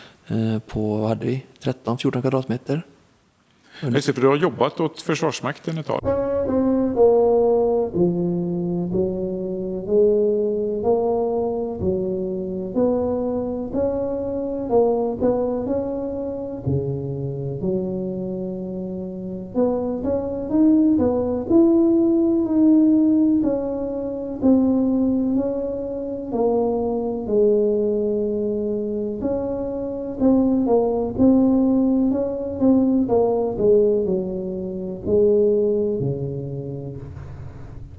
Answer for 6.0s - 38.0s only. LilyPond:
\new Staff \with { instrumentName = "tuba" } { \time 4/4 \tempo 4 = 62 cis'8 c'8 ais4 f4 fis4 | gis4 ais4 fis4 b4 | cis'4 ais8 b8 cis'4 cis4 | fis2 b8 cis'8 dis'8 b8 |
e'4 dis'4 cis'4 c'4 | cis'4 ais4 gis2 | cis'4 c'8 ais8 c'4 cis'8 c'8 | ais8 gis8 fis4 gis4 cis4 | }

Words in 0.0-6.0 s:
Eh, På, vad hade vi? 13-14 kvadratmeter. Just för du har jobbat åt Försvarsmakten ett tag.